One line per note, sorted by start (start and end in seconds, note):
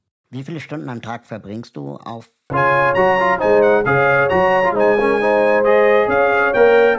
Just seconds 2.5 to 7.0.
2.50 2.95 C#3
2.50 2.96 F4
2.50 3.38 C#5
2.50 2.94 G#5
2.94 3.40 F#3
2.94 3.18 F#4
2.94 3.39 A#5
3.20 3.39 F4
3.38 3.85 G#3
3.38 3.83 D#4
3.38 3.83 C5
3.38 3.61 G#5
3.61 3.84 F#5
3.85 4.30 C#3
3.85 4.29 G#4
3.85 4.74 C#5
3.85 4.29 F5
4.29 4.71 F#3
4.29 4.63 F#4
4.29 4.74 A#5
4.64 4.75 F4
4.71 6.05 G#3
4.71 4.97 D#4
4.71 4.96 C5
4.78 5.64 G#5
4.98 5.20 C#4
4.98 5.20 A#4
5.20 5.64 D#4
5.20 6.07 C5
5.64 6.53 G#4
5.64 6.08 D#5
6.07 6.52 C#4
6.07 6.96 C#5
6.07 6.53 F5
6.53 6.98 A#3
6.53 6.98 A#4
6.53 6.98 G5